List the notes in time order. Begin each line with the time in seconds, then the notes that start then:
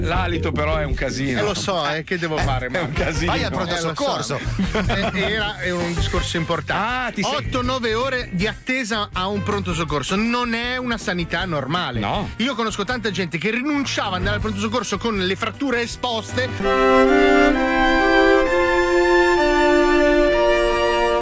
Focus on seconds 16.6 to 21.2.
16.60 C4 G4 E5
17.06 D4 F5
17.53 E4 C5 G5
17.99 G4
18.45 F4 A5
19.36 D4 D5
20.32 A#3 A#5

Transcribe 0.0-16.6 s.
L'alito però è un casino. Eh, lo so, eh, che devo fare? è un casino. Vai al pronto Eh, soccorso. so. Eh, Era è un discorso importante. Ah, ti sei- 8-9 ore di attesa a un pronto soccorso non è una sanità normale. No. Io conosco tanta gente che rinunciava ad andare al pronto soccorso con le fratture esposte